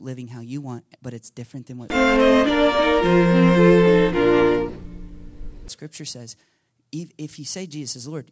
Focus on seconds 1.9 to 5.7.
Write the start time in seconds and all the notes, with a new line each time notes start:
1.90 A3 C4 C5 F5
2.19 D#5
2.44 A#3 D4 A#4 D5
2.78 D#4
3.00 F3 F4 C5
3.31 C4
3.54 F4 A4
3.86 D#4
4.12 A#2 D4 F4 A#4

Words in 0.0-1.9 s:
living how you want, but it's different than what